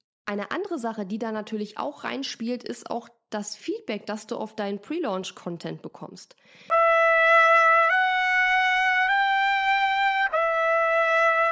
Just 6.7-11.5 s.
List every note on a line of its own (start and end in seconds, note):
6.70 7.90 E5
7.90 9.08 F#5
9.08 10.28 G5
10.32 11.52 E5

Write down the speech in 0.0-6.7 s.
eine andere Sache, die da natürlich auch reinspielt, ist auch das Feedback, das du auf deinen Pre-Launch-Content bekommst.